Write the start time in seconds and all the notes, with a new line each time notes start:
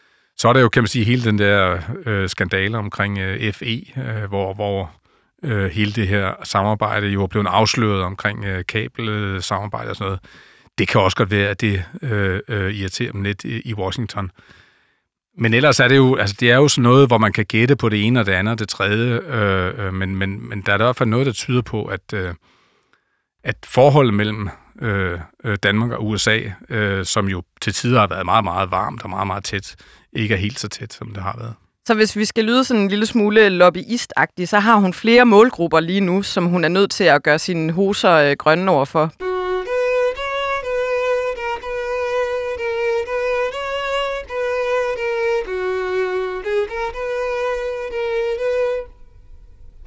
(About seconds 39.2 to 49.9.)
39.20 F#4
39.66 B4
40.15 C#5
40.62 B4
41.35 A#4
41.61 B4
42.57 A#4
43.06 B4
43.51 C#5
44.28 B4
44.95 A#4
45.46 F#4
46.43 G#4
46.69 A#4
46.93 B4
47.90 A#4
48.37 B4